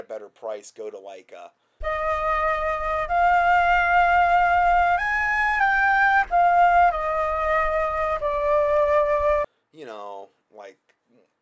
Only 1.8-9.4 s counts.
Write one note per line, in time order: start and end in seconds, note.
1.82 3.08 D#5
3.08 4.97 F5
4.97 5.60 G#5
5.60 6.24 G5
6.30 6.91 F5
6.91 8.18 D#5
8.20 9.45 D5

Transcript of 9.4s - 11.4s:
you know, like